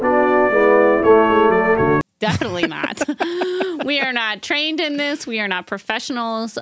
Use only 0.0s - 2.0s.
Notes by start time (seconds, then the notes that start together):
0.00 B3 D4 F#4 D5
0.49 G#3 B3 E4
1.03 A3 C#5
1.28 G#3
1.48 F#3 A4 D5
1.76 D3 F#4 C#5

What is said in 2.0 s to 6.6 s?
Definitely not. we are not trained in this. We are not professionals.